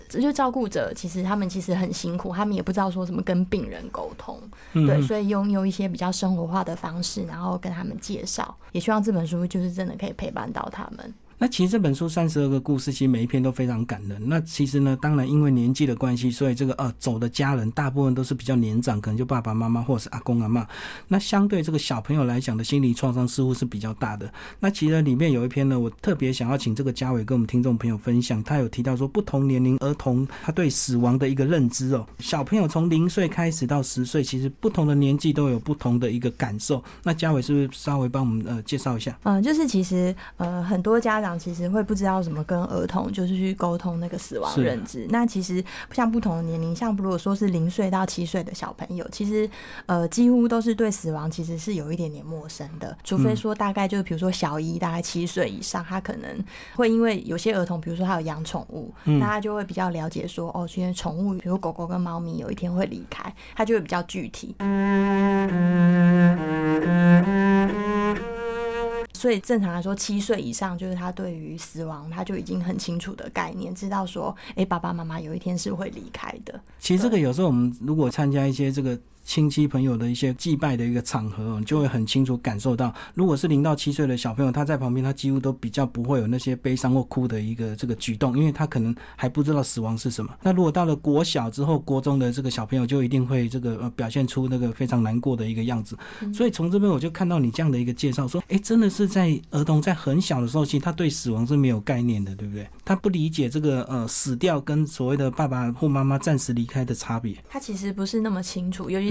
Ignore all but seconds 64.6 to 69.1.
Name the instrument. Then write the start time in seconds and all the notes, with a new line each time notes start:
cello
64.60 G3
65.50 F3
66.36 D#3
66.84 F3
67.24 G3
67.72 G#3
68.17 A#3